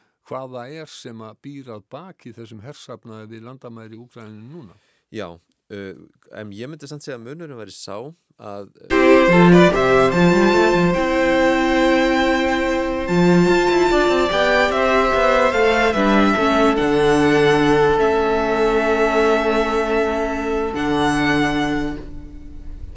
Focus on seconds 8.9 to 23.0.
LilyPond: <<
  \new Staff \with { instrumentName = "violin" } { \time 4/4 \tempo 4 = 147 c''4. d''8 e''4 a''4~ | a''4 g''2.~ | g''2~ g''16 a''4.~ a''16~ | a''4~ a''16 g''4 e''4.~ e''16~ |
e''16 f''4 e''2 fis''8.~ | fis''2~ fis''16 e''4.~ e''16~ | e''1~ | e''4 fis''2. | }
  \new Staff \with { instrumentName = "violin" } { \time 4/4 g'4 a'8 b'8 c''2~ | c''1~ | c''1~ | c''16 d''2 c''4.~ c''16~ |
c''4~ c''16 b'4 a'4.~ a'16~ | a'1~ | a'1~ | a'1 | }
  \new Staff \with { instrumentName = "viola" } { \time 4/4 e'4 f'4 g'4 f'4~ | f'4 e'2.~ | e'2~ e'16 f'4.~ f'16~ | f'4~ f'16 g'2~ g'8.~ |
g'16 a'4 d'4 cis'4 d'8.~ | d'2~ d'16 cis'4.~ cis'16~ | cis'1~ | cis'4 d'2. | }
  \new Staff \with { instrumentName = "cello" } { \time 4/4 c'4 f4 c4 f8 g8 | a8 f8 c'2.~ | c'2~ c'16 f4 f'8 e'16~ | e'16 d'8 c'8 b4 c'4 b8.~ |
b16 a4 g4 a4 d8.~ | d2~ d16 a4.~ a16~ | a1~ | a4 d2. | }
>>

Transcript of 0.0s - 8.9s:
hvaða er sem að býrað baki þessum hersafnaði við landamæri Úkræninu núna. Já, uh, en ég myndi samt segja að munurinn væri sá að